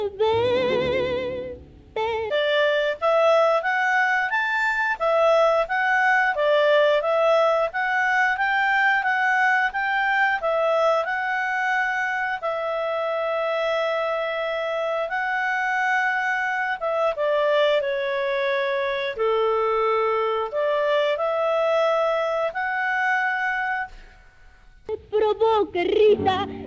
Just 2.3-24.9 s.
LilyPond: \new Staff \with { instrumentName = "clarinet" } { \time 4/4 \tempo 4 = 89 d''4 e''4 fis''4 a''4 | e''4 fis''4 d''4 e''4 | fis''4 g''4 fis''4 g''4 | e''4 fis''2 e''4~ |
e''2. fis''4~ | fis''4. e''8 d''4 cis''4~ | cis''4 a'2 d''4 | e''2 fis''2 | }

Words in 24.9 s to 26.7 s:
provoque risa